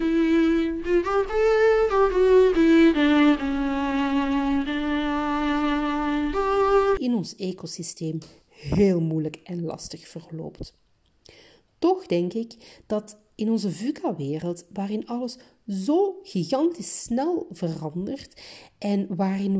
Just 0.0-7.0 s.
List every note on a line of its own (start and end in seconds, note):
0.00 0.83 E4
0.84 1.04 F4
1.04 1.25 G4
1.29 1.90 A4
1.90 2.10 G4
2.10 2.52 F#4
2.55 2.94 E4
2.94 3.36 D4
3.38 4.65 C#4
4.65 6.33 D4
6.33 6.96 G4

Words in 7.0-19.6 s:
in ons ecosysteem heel moeilijk en lastig verloopt. Toch denk ik dat in onze VUCA-wereld, waarin alles zo gigantisch snel verandert en waarin